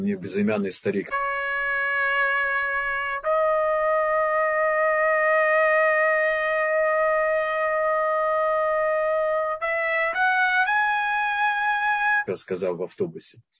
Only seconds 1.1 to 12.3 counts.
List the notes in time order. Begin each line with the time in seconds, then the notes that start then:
1.10 C#5
3.23 D#5
9.60 E5
10.14 F#5
10.66 G#5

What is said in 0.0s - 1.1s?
мне безымянный старик